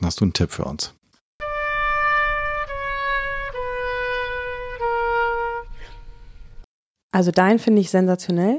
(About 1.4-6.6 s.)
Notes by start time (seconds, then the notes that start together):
1.40 D5
2.67 C#5
3.53 B4
4.79 A#4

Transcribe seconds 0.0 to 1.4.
Hast du einen Tipp für uns?